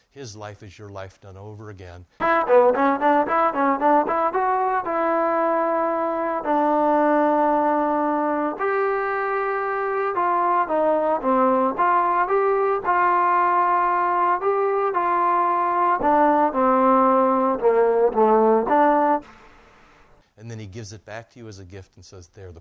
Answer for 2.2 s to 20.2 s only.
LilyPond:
\new Staff \with { instrumentName = "trombone" } { \time 4/4 \tempo 4 = 113 e'8 b8 cis'8 d'8 e'8 cis'8 d'8 e'8 | fis'4 e'2. | d'1 | g'2. f'4 |
dis'4 c'4 f'4 g'4 | f'2. g'4 | f'2 d'4 c'4~ | c'4 ais4 a4 d'4 | }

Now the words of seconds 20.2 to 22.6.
and then he gives it back to you as a gift and says, There, the